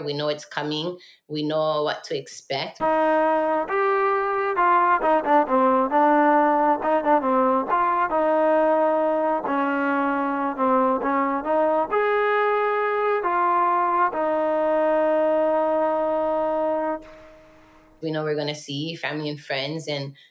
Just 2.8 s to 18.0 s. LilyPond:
\new Staff \with { instrumentName = "trombone" } { \time 4/4 \tempo 4 = 135 dis'2 g'2 | f'4 dis'8 d'8 c'4 d'4~ | d'4 dis'8 d'8 c'4 f'4 | dis'2. cis'4~ |
cis'4. c'4 cis'4 dis'8~ | dis'8 gis'2. f'8~ | f'4. dis'2~ dis'8~ | dis'1 | }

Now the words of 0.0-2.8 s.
We know it's coming. We know what to expect.